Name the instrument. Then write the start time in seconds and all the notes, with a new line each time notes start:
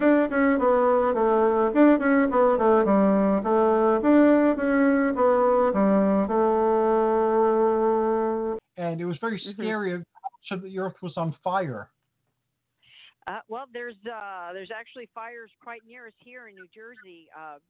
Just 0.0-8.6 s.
bassoon
0.00 D4
0.30 C#4
0.59 B3
1.14 A3
1.74 D4
1.99 C#4
2.30 B3
2.57 A3
2.84 G3
3.43 A3
4.02 D4
4.56 C#4
5.15 B3
5.73 G3
6.27 A3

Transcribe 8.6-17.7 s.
and it was very Mhm. scary. So the Earth was on fire. Uh, well, there's uh, there's actually fires quite near us here in New Jersey, uh,